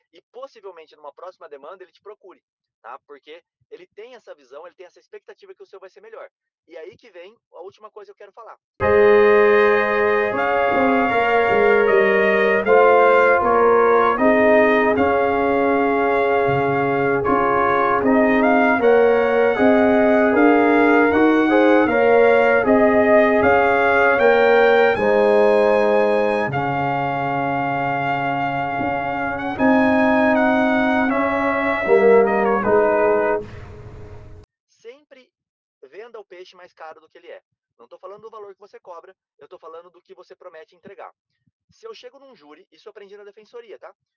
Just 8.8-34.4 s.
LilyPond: <<
  \new Staff \with { instrumentName = "trumpet" } { \time 4/4 \tempo 4 = 78 dis''2 f''2 | dis''4 f''4 cis''4 dis''4 | f''2. cis''4 | dis''8 f''8 fis''2 f''4 |
fis''4 f''4 dis''4 f''4 | g''4 gis''2 f''4~ | f''2~ f''8. fis''16 gis''4 | fis''4 e''4. dis''16 cis''16 b'4 | }
  \new Staff \with { instrumentName = "horn" } { \time 4/4 c''2 cis''2~ | cis''4 c''4 ais'4 gis'4~ | gis'1~ | gis'4 cis''4 dis''4 ais'4~ |
ais'8 c''8 cis''4 dis''4 cis''4~ | cis''4 c''2 gis'4~ | gis'1~ | gis'2 ais'4 gis'4 | }
  \new Staff \with { instrumentName = "trombone" } { \time 4/4 gis'2. ais'4~ | ais'4 f'2 dis'4 | cis'2. f'4 | dis'4 ais'4 gis'2 |
fis'8 gis'8 ais'4 gis'2 | ais'4 dis'2 cis'4~ | cis'2. dis'4~ | dis'4 cis'4 ais4 dis'4 | }
  \new Staff \with { instrumentName = "tuba" } { \time 4/4 gis2 cis'8 c'8 ais8 gis8 | g4 a4 ais4 c'4 | cis'2 cis4 cis'4 | c'4 ais4 c'4 d'4 |
dis'4 ais4 c'4 cis'4 | ais4 gis2 cis4~ | cis2 cis'4 c'4~ | c'4 cis'4 g4 gis4 | }
>>